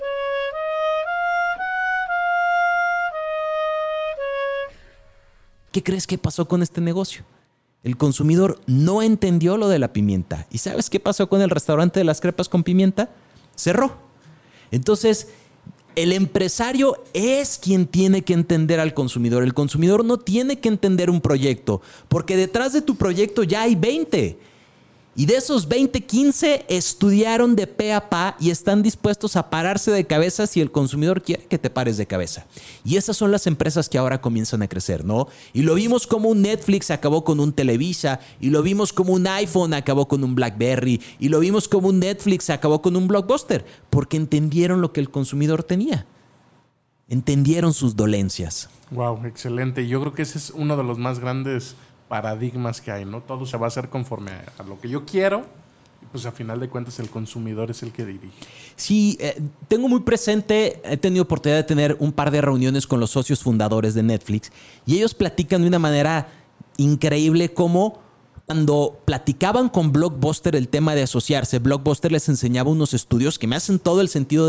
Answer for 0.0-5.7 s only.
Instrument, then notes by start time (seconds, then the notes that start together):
clarinet
0.00 C#5
0.52 D#5
1.04 F5
1.57 F#5
2.07 F5
3.11 D#5
4.16 C#5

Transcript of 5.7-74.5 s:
qué crees que pasó con este negocio? El consumidor no entendió lo de la pimienta. ¿Y sabes qué pasó con el restaurante de las crepas con pimienta? Cerró. Entonces, el empresario es quien tiene que entender al consumidor. El consumidor no tiene que entender un proyecto, porque detrás de tu proyecto ya hay 20. Y de esos 20, 15 estudiaron de pe a pa y están dispuestos a pararse de cabeza si el consumidor quiere que te pares de cabeza. Y esas son las empresas que ahora comienzan a crecer, ¿no? Y lo vimos como un Netflix acabó con un Televisa, y lo vimos como un iPhone acabó con un BlackBerry, y lo vimos como un Netflix acabó con un Blockbuster, porque entendieron lo que el consumidor tenía. Entendieron sus dolencias. Wow, excelente. Yo creo que ese es uno de los más grandes paradigmas que hay, ¿no? Todo se va a hacer conforme a, lo que yo quiero, pues a final de cuentas el consumidor es el que dirige. Sí, eh, tengo muy presente, he tenido oportunidad de tener un par de reuniones con los socios fundadores de Netflix y ellos platican de una manera increíble cómo cuando platicaban con Blockbuster el tema de asociarse, Blockbuster les enseñaba unos estudios que me hacen todo el sentido